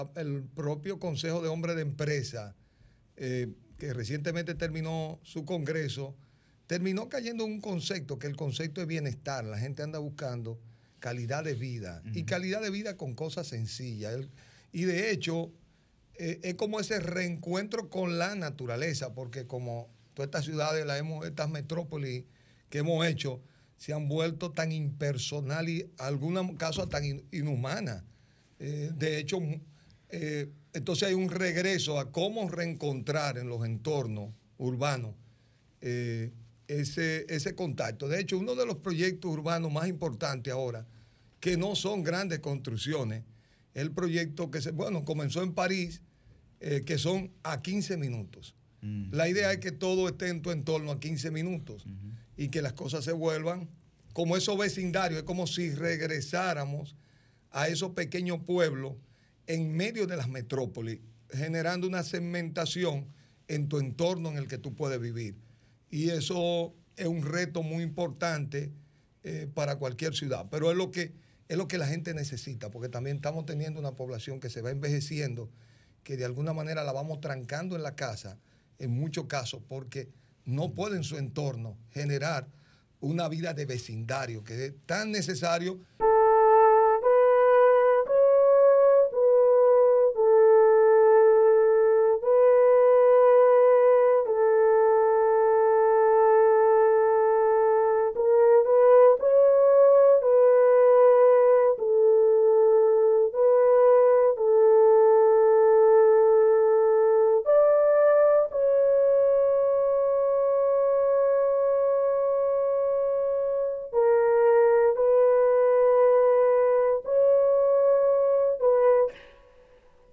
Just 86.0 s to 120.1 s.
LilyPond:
\new Staff \with { instrumentName = "horn" } { \time 4/4 \tempo 4 = 58 a'4 b'4 cis''4 b'4 | a'2 b'2 | a'2.~ a'8. ais'16~ | ais'16 b'8 cis''4 b'4. a'8.~ |
a'8. b'4 a'2~ a'16~ | a'8. d''4 cis''2~ cis''16~ | cis''2. ais'4 | b'2 cis''4. b'8 | }